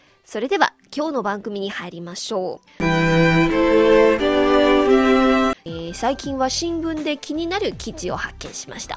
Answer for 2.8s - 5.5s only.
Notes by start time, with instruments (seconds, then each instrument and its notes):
2.80 cello E3, viola E4, violin B4 G5
3.50 cello A3, violin A4 C5
4.18 cello B3, viola D4, violin G4 D5
4.86 cello C4, viola C4, violin E5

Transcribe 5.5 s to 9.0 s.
えー最近は新聞で気になる記事を発見しました。